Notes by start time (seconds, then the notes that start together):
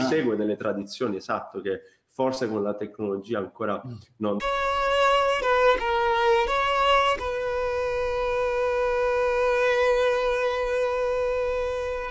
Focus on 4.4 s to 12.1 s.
4.40 C#5
5.42 B4
5.79 A#4
6.47 C#5
7.19 B4